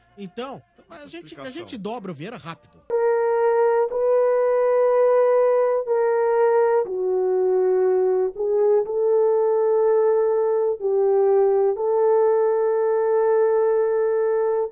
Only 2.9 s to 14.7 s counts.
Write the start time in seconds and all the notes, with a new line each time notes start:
2.90 A#4
3.91 B4
5.86 A#4
6.85 F#4
8.35 G#4
8.85 A4
10.80 G4
11.76 A4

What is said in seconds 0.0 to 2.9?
Então, a gente, a gente dobra o Vieira rápido.